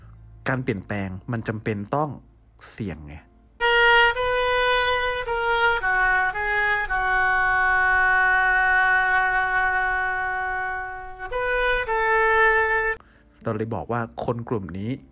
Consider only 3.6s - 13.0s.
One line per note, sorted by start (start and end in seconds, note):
3.60 4.14 A#4
4.15 5.25 B4
5.26 5.81 A#4
5.81 6.33 F#4
6.33 6.88 G#4
6.88 11.28 F#4
11.31 11.86 B4
11.86 12.97 A4